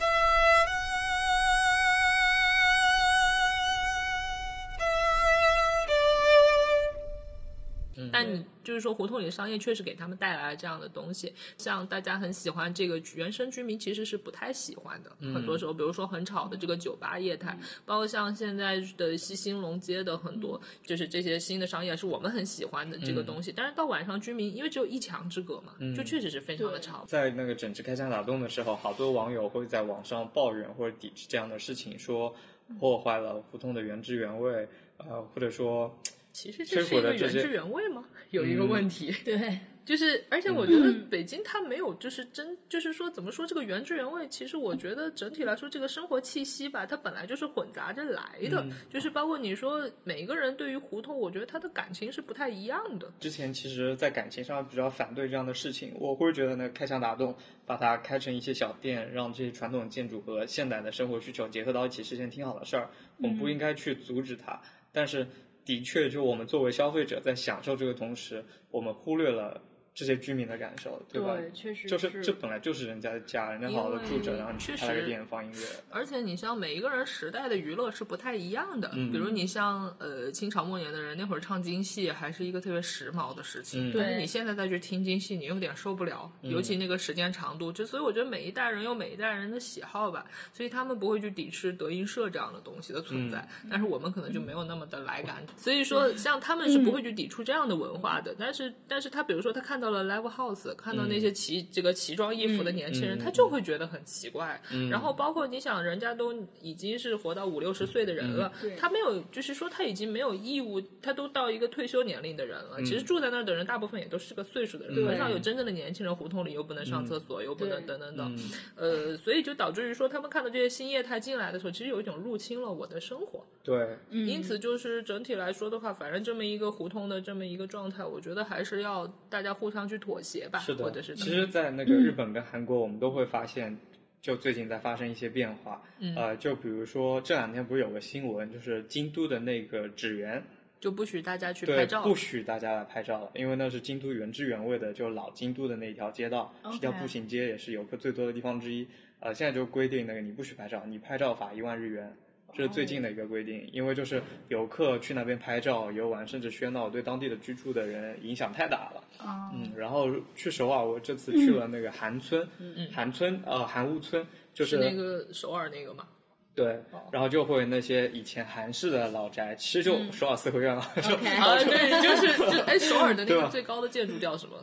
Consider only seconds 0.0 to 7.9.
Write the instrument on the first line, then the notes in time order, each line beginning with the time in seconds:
violin
0.00 E5
0.66 F#5
4.79 E5
5.87 D5